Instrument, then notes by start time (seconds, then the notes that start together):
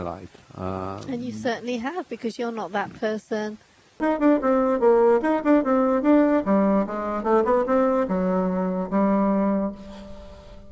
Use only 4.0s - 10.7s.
bassoon
4.00 D#4
4.19 D4
4.41 C4
4.79 A#3
5.22 D#4
5.44 D4
5.64 C4
6.02 D4
6.45 G3
6.86 G#3
7.23 A3
7.44 B3
7.66 C4
8.08 F#3
8.90 G3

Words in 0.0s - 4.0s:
life. Um, and you certainly have, because you're not that person